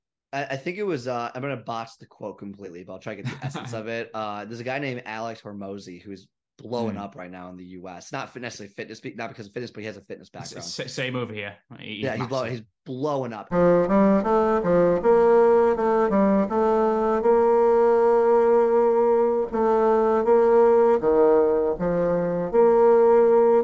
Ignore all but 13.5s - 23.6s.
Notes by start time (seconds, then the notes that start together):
13.51 F3
13.88 G3
14.23 A3
14.63 F3
15.02 A#3
15.76 A3
16.09 G3
16.49 A3
17.22 A#3
19.51 A3
20.24 A#3
21.00 D#3
21.78 F3
22.51 A#3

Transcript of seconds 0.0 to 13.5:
I, I think it was. Uh, I'm gonna botch the quote completely, but I'll try to get the essence of it. Uh, there's a guy named Alex Hormozi who's blowing Mm. up right now in the U.S. Not necessarily fitness, not because of fitness, but he has a fitness background. Same over here. He's yeah, he's blowing, he's blowing up.